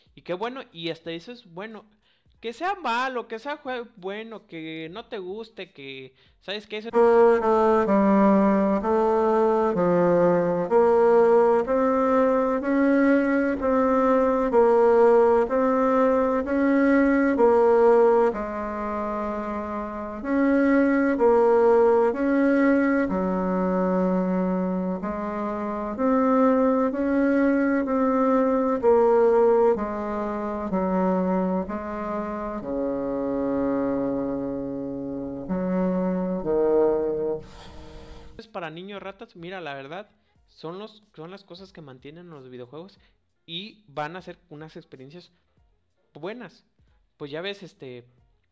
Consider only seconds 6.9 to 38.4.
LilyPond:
\new Staff \with { instrumentName = "bassoon" } { \time 4/4 \tempo 4 = 63 ais8 a8 g4 a4 f4 | ais4 c'4 cis'4 c'4 | ais4 c'4 cis'4 ais4 | gis2 cis'4 ais4 |
cis'4 fis2 gis4 | c'4 cis'4 c'4 ais4 | gis4 fis4 gis4 cis4~ | cis2 fis4 dis4 | }